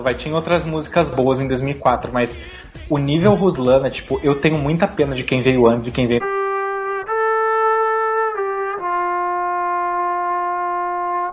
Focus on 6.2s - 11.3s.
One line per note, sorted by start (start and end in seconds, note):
6.20 7.06 G4
7.06 8.35 A4
8.35 8.78 G4
8.78 11.33 F4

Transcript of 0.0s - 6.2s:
Vai, tinha outras músicas boas em 2004, mas o nível Ruslana, tipo, eu tenho muita pena de quem veio antes e quem veio